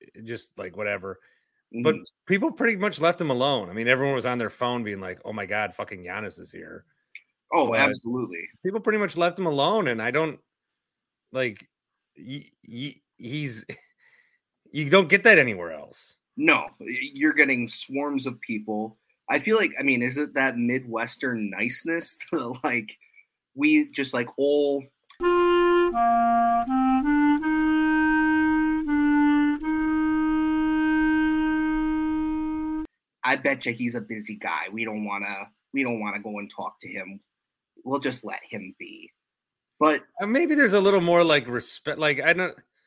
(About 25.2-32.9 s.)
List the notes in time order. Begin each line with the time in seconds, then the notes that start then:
25.20 F4
25.92 A#3
26.65 C4
27.02 D4
27.39 D#4
28.84 D4
29.60 D#4